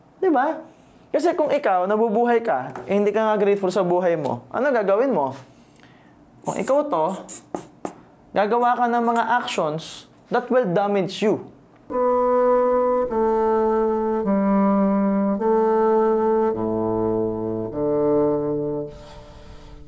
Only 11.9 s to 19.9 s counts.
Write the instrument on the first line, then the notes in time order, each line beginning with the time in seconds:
bassoon
11.90 B3
13.09 A3
14.24 G3
15.38 A3
16.53 A2
17.71 D3